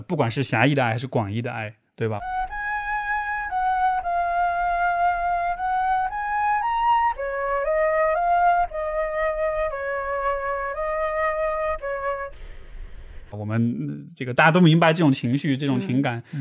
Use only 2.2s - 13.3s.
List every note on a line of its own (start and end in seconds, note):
2.20 2.46 F#5
2.49 3.49 G#5
3.49 4.00 F#5
4.02 5.56 F5
5.56 6.08 F#5
6.09 6.61 G#5
6.61 7.13 A#5
7.16 7.64 C#5
7.64 8.14 D#5
8.14 8.66 F5
8.70 9.70 D#5
9.70 10.73 C#5
10.74 11.77 D#5
11.80 12.32 C#5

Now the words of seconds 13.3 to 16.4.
我们这个大家都明白这种情绪、这种情感，